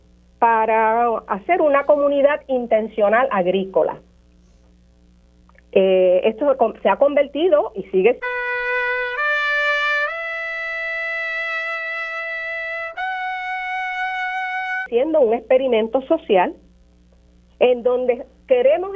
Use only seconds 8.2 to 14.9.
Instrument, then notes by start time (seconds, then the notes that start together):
trumpet
8.22 B4
9.17 D5
10.07 E5
12.96 F#5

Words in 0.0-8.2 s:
para hacer una comunidad intencional agrícola. Eh, esto se ha convertido y sigue